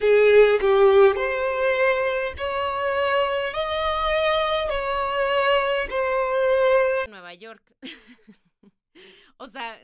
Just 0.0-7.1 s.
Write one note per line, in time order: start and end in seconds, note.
0.01 0.59 G#4
0.60 1.16 G4
1.16 2.33 C5
2.37 3.53 C#5
3.53 4.70 D#5
4.70 5.87 C#5
5.90 7.06 C5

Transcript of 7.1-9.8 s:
Nueva York. o sea,